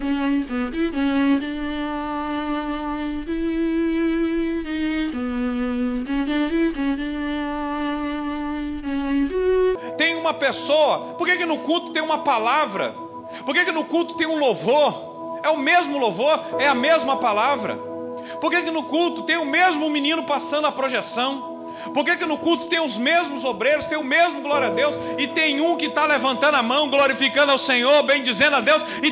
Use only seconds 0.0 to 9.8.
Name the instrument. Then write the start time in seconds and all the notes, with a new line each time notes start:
viola
0.00 C#4
0.49 B3
0.73 E4
0.93 C#4
1.40 D4
3.26 E4
4.64 D#4
5.13 B3
6.06 C#4
6.27 D4
6.50 E4
6.75 C#4
6.97 D4
8.83 C#4
9.29 F#4